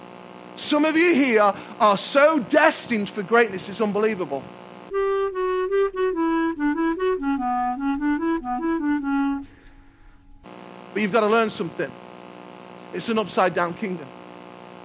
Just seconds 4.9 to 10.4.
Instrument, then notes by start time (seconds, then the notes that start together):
clarinet
4.90 G4
5.31 F#4
5.68 G4
5.93 F#4
6.12 E4
6.55 D4
6.74 E4
6.96 F#4
7.17 C#4
7.37 B3
7.76 C#4
7.97 D4
8.18 E4
8.40 B3
8.59 E4
8.79 D4
8.99 C#4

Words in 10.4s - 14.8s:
But you've got to learn something. It's an upside down kingdom.